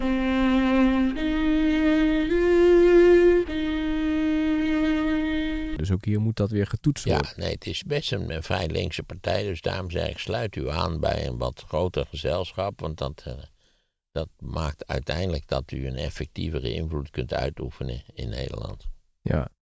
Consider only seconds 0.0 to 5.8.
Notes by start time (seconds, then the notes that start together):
0.00 C4
1.15 D#4
2.29 F4
3.48 D#4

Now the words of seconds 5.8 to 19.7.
Dus ook hier moet dat weer getoetst Ja, worden. nee, het is best een, een vrij linkse partij. Dus daarom zeg ik, sluit u aan bij een wat groter gezelschap. Want dat, eh, dat maakt uiteindelijk dat u een effectievere invloed kunt uitoefenen in Nederland. Ja.